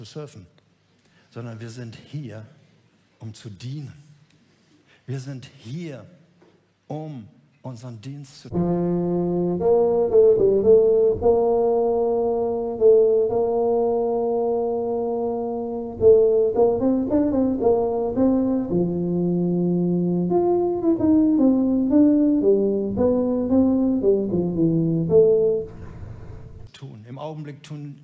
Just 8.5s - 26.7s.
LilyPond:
\new Staff \with { instrumentName = "tuba" } { \time 4/4 \tempo 4 = 112 f2 ais4 a8 g8 | a4 ais2. | a4 ais2.~ | ais2 a4 ais8 c'8 |
d'8 c'8 ais4 c'4 f4~ | f2 f'4 e'16 dis'8. | c'4 d'4 g4 b4 | c'4 g8 f8 e4 a4 | }